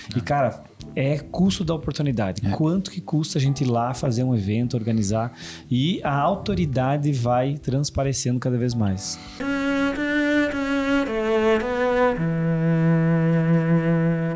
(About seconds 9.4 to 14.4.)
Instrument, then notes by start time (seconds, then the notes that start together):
cello
9.40 C#4
9.96 D4
10.52 C#4
11.06 A3
11.60 B3
12.17 E3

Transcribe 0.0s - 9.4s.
E, cara, é custo da oportunidade. Quanto que custa a gente ir lá fazer um evento, organizar? E a autoridade vai transparecendo cada vez mais.